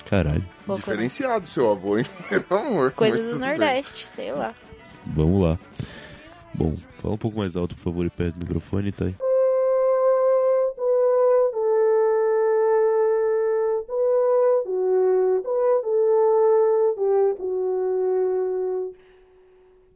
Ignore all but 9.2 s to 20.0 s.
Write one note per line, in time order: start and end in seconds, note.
9.20 10.76 C5
10.77 11.52 B4
11.52 13.86 A4
13.88 14.65 B4
14.65 15.43 F#4
15.44 15.82 B4
15.82 16.97 A4
16.97 17.36 G4
17.39 18.94 F#4